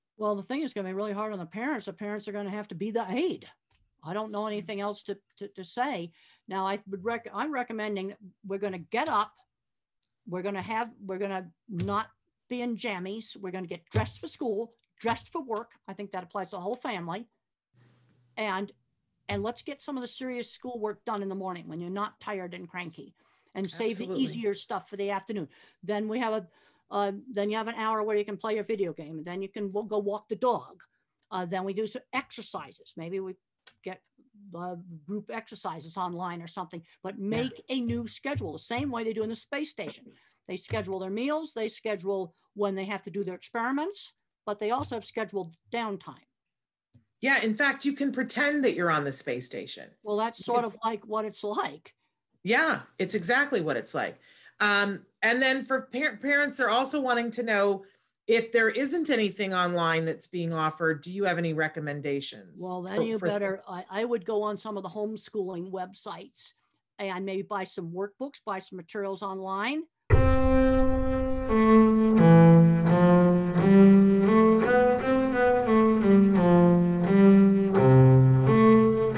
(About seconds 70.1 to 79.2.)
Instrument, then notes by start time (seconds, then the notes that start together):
double bass
70.12 C4
71.49 A3
72.18 E3
72.89 F3
73.61 G3
74.27 A3
74.65 B3
75.01 C4
75.33 B3
75.66 A3
76.01 G3
76.36 F3
77.06 G3
77.77 C3
78.47 A3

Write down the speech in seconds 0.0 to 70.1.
Well, the thing is going to be really hard on the parents. The parents are going to have to be the aide. I don't know anything else to, to, to say. Now, I would rec- I'm recommending we're going to get up. We're going to have, we're going to not be in jammies. We're going to get dressed for school, dressed for work. I think that applies to the whole family. And and let's get some of the serious schoolwork done in the morning when you're not tired and cranky and save Absolutely. the easier stuff for the afternoon. Then we have a, uh, then you have an hour where you can play your video game and then you can go walk the dog. Uh, then we do some exercises. Maybe we get uh, group exercises online or something, but make yeah. a new schedule the same way they do in the space station. They schedule their meals, they schedule when they have to do their experiments, but they also have scheduled downtime. Yeah, in fact, you can pretend that you're on the space station. Well, that's sort of like what it's like. Yeah, it's exactly what it's like. Um, and then for par- parents, they're also wanting to know if there isn't anything online that's being offered, do you have any recommendations? Well, then for- you for- better, I, I would go on some of the homeschooling websites and maybe buy some workbooks, buy some materials online.